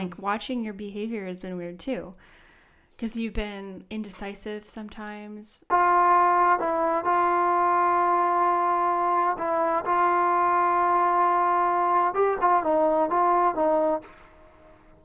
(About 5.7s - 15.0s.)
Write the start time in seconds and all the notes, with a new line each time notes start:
5.70 F4
6.59 E4
7.04 F4
9.38 E4
9.85 F4
12.14 G4
12.41 F4
12.63 D#4
13.09 F4
13.55 D#4